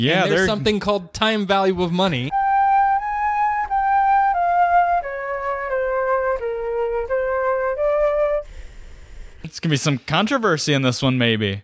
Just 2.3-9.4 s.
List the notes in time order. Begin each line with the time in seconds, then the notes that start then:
2.30 G5
2.98 G#5
3.69 G5
4.33 F5
5.02 C#5
5.69 C5
6.39 A#4
7.08 C5
7.76 D5